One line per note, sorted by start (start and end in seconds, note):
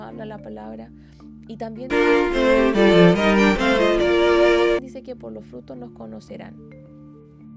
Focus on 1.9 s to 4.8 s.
1.90 2.30 A#3
1.90 2.30 D4
1.90 2.50 F4
1.90 2.31 A#4
2.31 2.74 A3
2.31 2.74 C4
2.31 2.73 C5
2.55 2.74 G4
2.74 2.93 G3
2.74 3.17 F4
2.74 3.15 A4
2.74 3.15 D5
2.93 3.14 F3
3.14 3.55 G3
3.14 3.38 D#4
3.14 3.56 A#4
3.14 3.36 D#5
3.37 3.56 D4
3.37 3.58 G5
3.56 3.98 A3
3.56 3.76 C4
3.56 3.98 C5
3.56 3.78 F5
3.78 4.79 F4
3.78 3.99 D#5
3.99 4.79 A#3
3.99 4.79 A#4
3.99 4.79 D5